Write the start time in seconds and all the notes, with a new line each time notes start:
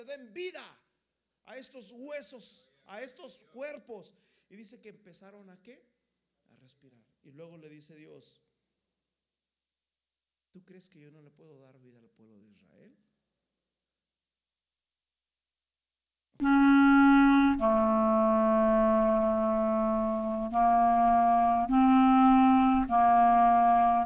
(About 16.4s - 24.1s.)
16.40 C#4
17.58 A3
20.51 A#3
21.68 C4
22.88 A#3